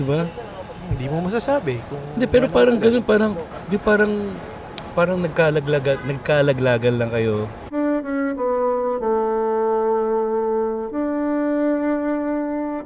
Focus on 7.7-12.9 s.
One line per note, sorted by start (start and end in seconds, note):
7.70 8.02 D4
8.02 8.35 C#4
8.36 8.99 B3
8.99 10.90 A3
10.90 12.83 D4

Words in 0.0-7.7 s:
Di ba? Hindi mo masasabi kung Hindi, pero parang ganun, parang, di parang, parang nagkalaglagan, nagkalaglagan lang kayo